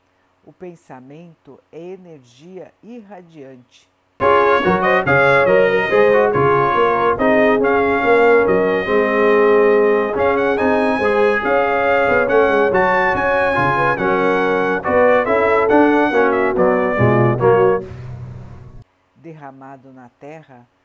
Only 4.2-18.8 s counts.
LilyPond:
<<
  \new Staff \with { instrumentName = "trumpet" } { \time 4/4 \tempo 4 = 141 cis''4. dis''8 f''4 dis''4~ | dis''4 cis''2 dis''4 | f''2 dis''2~ | dis''2 f''8 fis''8 gis''4~ |
gis''4 f''2 fis''4 | a''4 gis''2 fis''4~ | fis''4 d''4 e''4 fis''4~ | fis''8 e''8 d''2 cis''4 | }
  \new Staff \with { instrumentName = "horn" } { \time 4/4 gis'4 ais'8 c''8 cis''4. ais'8 | c''4 gis'4 ais'4 gis'4~ | gis'4 ais'2 gis'4~ | gis'1 |
c''4 cis''2.~ | cis''2~ cis''8 b'8 ais'4~ | ais'4 b'4 a'2 | fis'2 f'4 fis'4 | }
  \new Staff \with { instrumentName = "trombone" } { \time 4/4 f'4 fis'4 gis'4 ais'4 | gis'8 fis'8 f'2 dis'4 | cis'2. c'4~ | c'2 cis'4 dis'4 |
gis'2. cis'4 | fis'2 f'4 cis'4~ | cis'4 fis'4 e'4 d'4 | cis'4 fis4 gis4 ais4 | }
  \new Staff \with { instrumentName = "tuba" } { \time 4/4 cis'4 fis4 cis4 fis4 | gis4 cis4 ais4 c'4 | cis'4 ais4 fis4 gis4~ | gis2 cis'4 c'4 |
gis4 cis'4. b8 a8 gis8 | fis4 cis'4 cis4 fis4~ | fis4 b4 cis'4 d'4 | ais4 b4 b,4 fis4 | }
>>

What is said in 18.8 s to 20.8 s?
Derramado na terra,